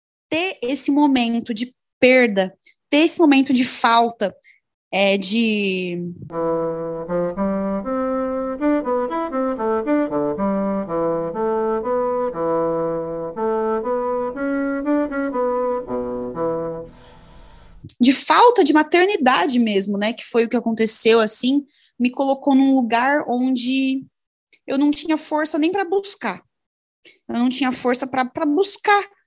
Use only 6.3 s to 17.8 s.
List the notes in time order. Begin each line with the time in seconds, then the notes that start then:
6.30 E3
7.07 F3
7.36 G3
7.83 C4
8.59 D4
8.83 B3
9.08 E4
9.30 C4
9.57 A3
9.85 D4
10.09 D3
10.37 G3
10.86 E3
11.33 A3
11.82 B3
12.32 E3
13.35 A3
13.82 B3
14.34 C#4
14.83 D4
15.09 C#4
15.31 B3
15.85 B2
16.33 E3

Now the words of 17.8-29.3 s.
de falta de maternidade mesmo, né? Que foi o que aconteceu, assim, me colocou num lugar onde eu não tinha força nem para buscar. Eu não tinha força para buscar